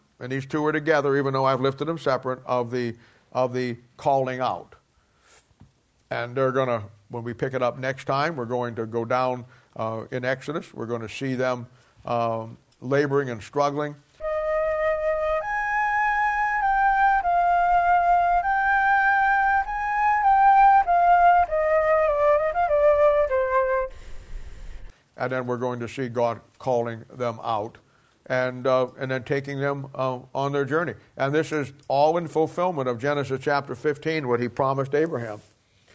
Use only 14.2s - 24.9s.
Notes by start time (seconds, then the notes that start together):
14.20 D#5
15.40 G#5
16.61 G5
17.22 F5
18.42 G5
19.65 G#5
20.23 G5
20.85 F5
21.48 D#5
22.08 D5
22.37 D#5
22.53 F5
22.68 D5
23.29 C5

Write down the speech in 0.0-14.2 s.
and these two are together, even though I've lifted them separate, of the, of the calling out. And they're going to, when we pick it up next time, we're going to go down uh, in Exodus. We're going to see them um, laboring and struggling,